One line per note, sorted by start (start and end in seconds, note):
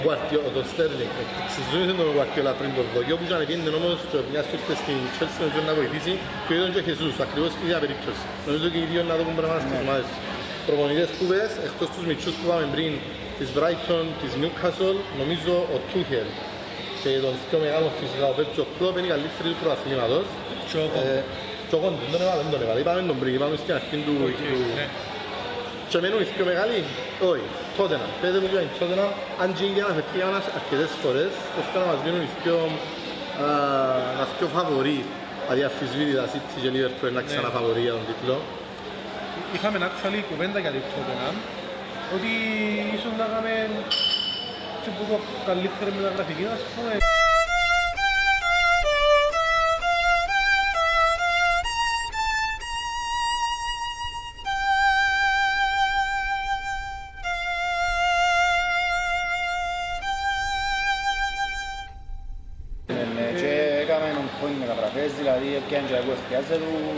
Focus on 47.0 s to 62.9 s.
47.00 47.47 E5
47.47 47.93 F5
47.96 48.41 G5
48.41 48.83 F5
48.83 49.30 D5
49.32 49.78 E5
49.81 50.27 F5
50.27 50.73 G5
50.73 51.18 E5
51.18 51.63 F5
51.63 52.10 A#5
52.12 52.59 A5
52.60 54.44 A#5
54.44 57.23 G5
57.23 60.01 F5
60.01 61.87 G5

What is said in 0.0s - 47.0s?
Guardiola, τον Sterling. Συζούνιζε τον Guardiola πριν το δοκιό που ήταν πήγαινε όμως και μιας και ήρθε στην Chelsea νομίζω να βοηθήσει και είδαν και Jesus, ακριβώς την ίδια περίπτωση. Νομίζω και οι δύο να δουν πράγματα στις ομάδες τους. Προπονητές που πες, εκτός τους μητσούς που είπαμε πριν, της Brighton, της Newcastle, νομίζω ο Tuchel και τον πιο μεγάλο φυσικά ο Pep και ο Klopp είναι οι καλύτεροι του πρωταθλήματος. Και ο Κόντ. Ε, Και ο Κόντ, δεν τον έβαλε, δεν τον έβαλε. Είπαμε τον πριν, είπαμε στην αρχή του... του- Ναι. και μένουν οι πιο μεγάλοι, όχι, τότε να. Πέτε μου για τότε να, αν και για να φερθεί ένας αρκετές φορές, ώστε να μας μείνουν οι πιο, α, να πιο φαβοροί, δηλαδή αφισβήτητα City και Liverpool να ξαναφαβορεί για τον τίτλο. Είχαμε actually κουβέντα για την Tottenham ότι ίσως να είχαμε και που το καλύτερη μεταγραφική ας πούμε.